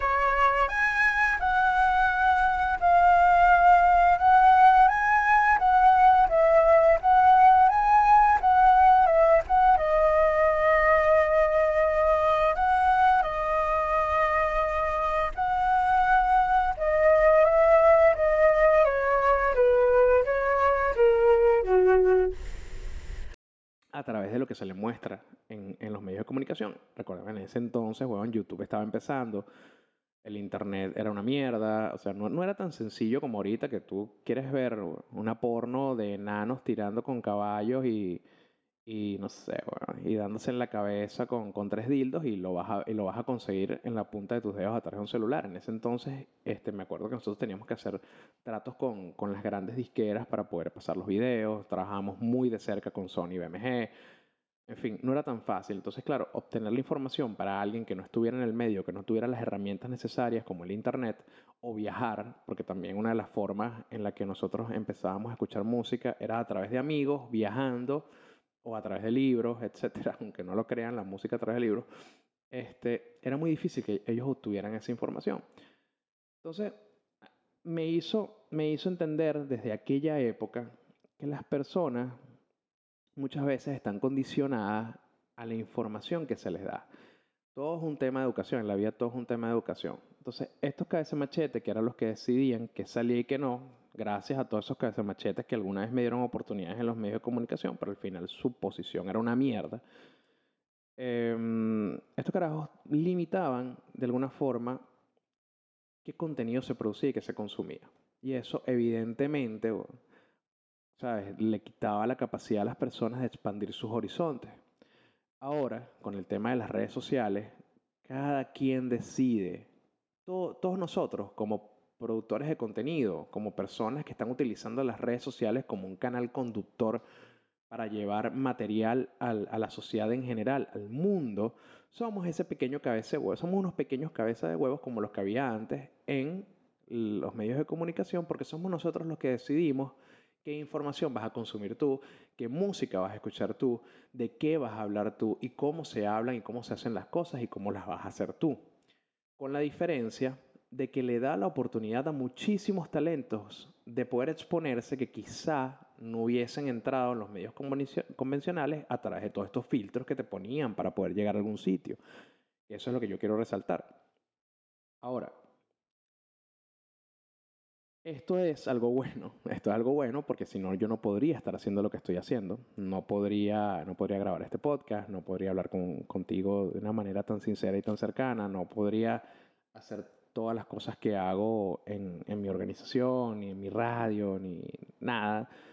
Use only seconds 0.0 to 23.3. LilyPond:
\new Staff \with { instrumentName = "flute" } { \time 4/4 \tempo 4 = 86 cis''4 gis''4 fis''2 | f''2 fis''4 gis''4 | fis''4 e''4 fis''4 gis''4 | fis''4 e''8 fis''8 dis''2~ |
dis''2 fis''4 dis''4~ | dis''2 fis''2 | dis''4 e''4 dis''4 cis''4 | b'4 cis''4 ais'4 fis'4 | }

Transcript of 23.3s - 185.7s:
a través de lo que se les muestra en, en los medios de comunicación. Recuerden, en ese entonces, bueno, YouTube estaba empezando, el internet era una mierda, o sea, no, no, era tan sencillo como ahorita que tú quieres ver una porno de enanos tirando con caballos y, y no sé, y dándose en la cabeza con, con tres dildos y lo, vas a, y lo vas a conseguir en la punta de tus dedos a través de un celular. En ese entonces, este, me acuerdo que nosotros teníamos que hacer tratos con, con las grandes disqueras para poder pasar los videos, trabajábamos muy de cerca con Sony BMG, en fin, no era tan fácil. Entonces, claro, obtener la información para alguien que no estuviera en el medio, que no tuviera las herramientas necesarias como el Internet o viajar, porque también una de las formas en la que nosotros empezábamos a escuchar música era a través de amigos, viajando o a través de libros, etcétera, aunque no lo crean, la música a través de libros, este, era muy difícil que ellos obtuvieran esa información. Entonces, me hizo, me hizo entender desde aquella época que las personas muchas veces están condicionadas a la información que se les da. Todo es un tema de educación, en la vida todo es un tema de educación. Entonces, estos cabezas machete, que eran los que decidían qué salía y qué no, gracias a todos esos cabezas machetes que alguna vez me dieron oportunidades en los medios de comunicación, pero al final su posición era una mierda. Em, estos carajos limitaban de alguna forma qué contenido se producía y qué se consumía. Y eso evidentemente ¿sabes? Le quitaba la capacidad a las personas de expandir sus horizontes. Ahora, con el tema de las redes sociales, cada quien decide, todos nosotros como productores de contenido, como personas que están utilizando las redes sociales como un canal conductor para llevar material a la sociedad en general, al mundo, somos ese pequeño cabeza de huevos, somos unos pequeños cabezas de huevos como los que había antes en los medios de comunicación, porque somos nosotros los que decidimos qué información vas a consumir tú, qué música vas a escuchar tú, de qué vas a hablar tú y cómo se hablan y cómo se hacen las cosas y cómo las vas a hacer tú. Con la diferencia de que le da la oportunidad a muchísimos talentos de poder exponerse que quizá no hubiesen entrado en los medios convencionales a través de todos estos filtros que te ponían para poder llegar a algún sitio. Eso es lo que yo quiero resaltar. Ahora, esto es algo bueno, esto es algo bueno porque si no yo no podría estar haciendo lo que estoy haciendo, no podría, no podría grabar este podcast, no podría hablar contigo de una manera tan sincera y tan cercana, no podría hacer todas las cosas que hago en, en mi organización, ni en mi radio, ni nada,